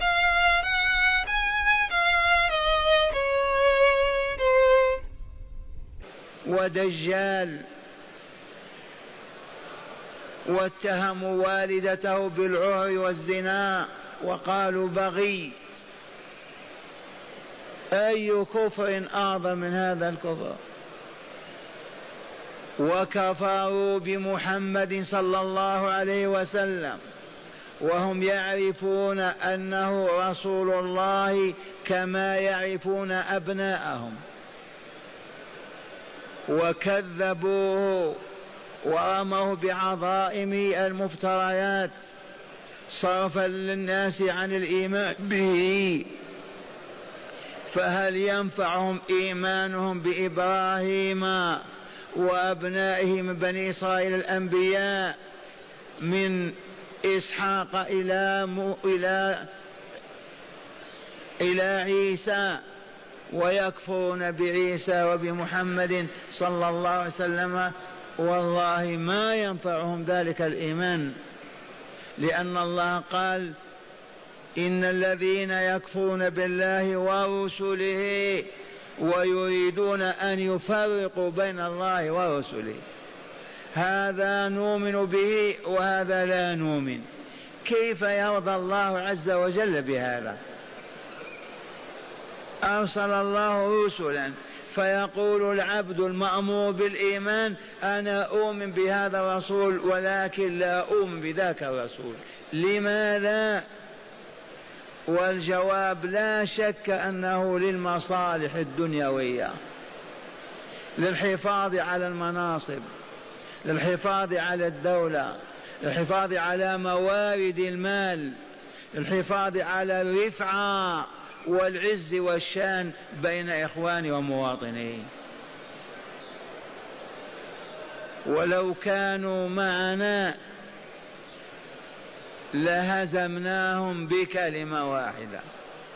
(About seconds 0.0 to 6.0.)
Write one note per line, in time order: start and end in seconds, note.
0.00 0.62 F5
0.62 1.25 F#5
1.27 1.89 G#5
1.89 2.49 F5
2.49 3.12 D#5
3.12 4.37 C#5
4.38 5.00 C5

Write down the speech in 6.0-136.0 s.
ودجال واتهموا والدته بالعهر والزنا وقالوا بغي أي كفر أعظم من هذا الكفر؟ وكفروا بمحمد صلى الله عليه وسلم وهم يعرفون أنه رسول الله كما يعرفون أبناءهم. وكذبوه ورموا بعظائم المفتريات صرفا للناس عن الإيمان به. فهل ينفعهم إيمانهم بإبراهيم وابنائه من بني إسرائيل الأنبياء من إسحاق إلى إلى إلى عيسى ويكفرون بعيسى وبمحمد صلى الله عليه وسلم؟ والله ما ينفعهم ذلك الإيمان لأن الله قال إن الذين يكفرون بالله ورسله ويريدون أن يفرقوا بين الله ورسله. هذا نؤمن به وهذا لا نؤمن. كيف يرضى الله عز وجل بهذا؟ أرسل الله رسلا فيقول العبد المأمور بالإيمان أنا أؤمن بهذا الرسول ولكن لا أؤمن بذاك الرسول. لماذا؟ والجواب لا شك أنه للمصالح الدنيوية. للحفاظ على المناصب للحفاظ على الدولة للحفاظ على موارد المال للحفاظ على الرفعه والعز والشان بين إخواني ومواطني. ولو كانوا معنا لهزمناهم بكلمة واحدة.